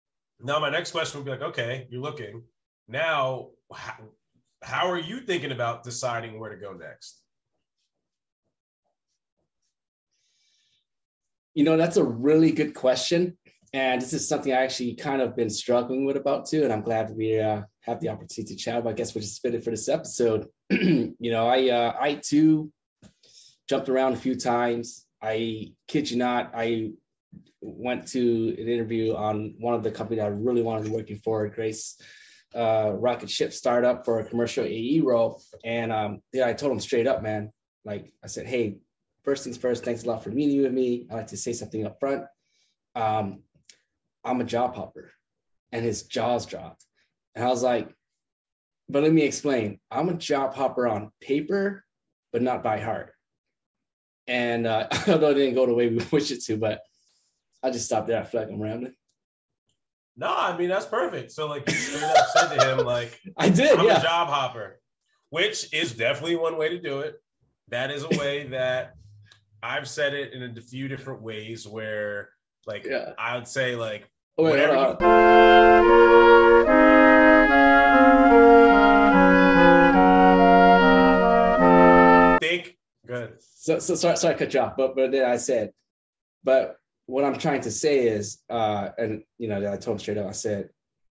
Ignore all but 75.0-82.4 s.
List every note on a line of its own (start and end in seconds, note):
75.00 75.84 A3
75.00 76.64 F4
75.00 75.81 C5
75.00 75.83 F5
75.81 76.65 A#3
75.81 76.63 A#4
75.81 76.63 C#5
76.63 77.47 C4
76.63 77.47 D#4
76.63 78.31 G#4
76.63 77.46 D#5
77.47 77.88 C#4
77.47 80.76 C#4
77.47 79.12 F5
77.91 78.28 C4
78.28 78.70 A#3
78.28 79.10 A#4
78.70 79.11 G#3
79.10 79.53 F#3
79.10 79.92 B4
79.10 79.93 G#5
79.54 79.93 F3
79.93 81.57 F#3
79.93 81.57 A#4
79.93 80.35 F#5
80.37 80.78 F5
80.77 81.18 C4
80.77 82.38 D#5
81.18 81.57 A#3
81.57 82.38 F3
81.57 82.38 C4
81.57 82.38 A4